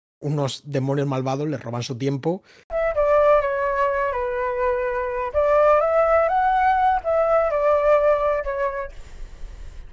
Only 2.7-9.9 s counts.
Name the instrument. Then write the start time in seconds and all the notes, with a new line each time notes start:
flute
2.70 E5
2.95 D5
3.41 C#5
4.12 B4
5.33 D5
5.80 E5
6.28 F#5
7.03 E5
7.50 D5
8.44 C#5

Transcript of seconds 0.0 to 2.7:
unos demonios malvados les roban su tiempo